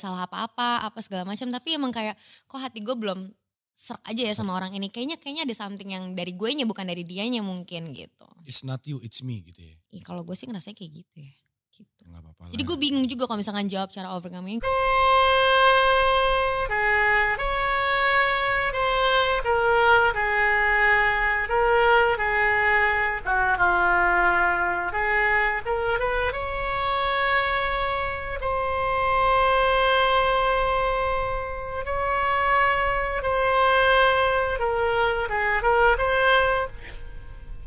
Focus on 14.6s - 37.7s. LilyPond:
\new Staff \with { instrumentName = "oboe" } { \time 4/4 \tempo 4 = 87 c''2. gis'4 | cis''2 c''4 ais'4 | gis'2 ais'4 gis'4~ | gis'8 fis'8 f'2 gis'4 |
ais'8 b'8 cis''2. | c''1~ | c''4 cis''2 c''4~ | c''4 ais'4 gis'8 ais'8 c''4 | }